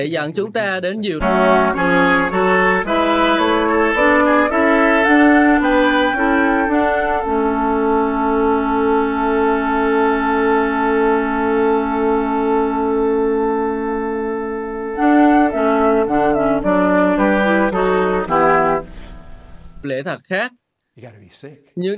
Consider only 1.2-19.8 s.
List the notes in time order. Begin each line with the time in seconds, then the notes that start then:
1.20 F#3 A3 C#4 F#4
1.74 F3 C#4 G#4 C#5
2.30 F#3 F#4 A4
2.83 G#3 E4 B4 E5
3.37 A3 C#5
3.69 A4
3.94 B3 D4 D5
4.25 G#4
4.49 C#4 E4 A4 E5
5.04 D4 F#5
5.59 B3 B4 G5
6.13 C#4 E4 A4
6.67 D4 F#5
7.22 A3 C#4 E5
14.95 D4 F#5
15.51 A3 C#4 E5
16.06 D3 D4 F#5
16.33 C#4 E5
16.62 F#3 D4 D5
17.16 G3 G4 B4
17.42 E4
17.70 F#3 D#4 F#4 A4
18.25 E3 B3 E4 G4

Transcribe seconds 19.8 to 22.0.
lễ thật khác. Nhưng